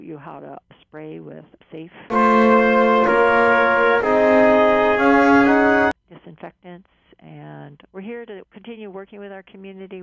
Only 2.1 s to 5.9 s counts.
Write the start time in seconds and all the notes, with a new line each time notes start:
2.10 A3 F4 C5
3.06 A#3 A#4 C#5
4.01 C4 D#4 G#4 D#5
4.96 C#4 F5
5.45 D#4 F#5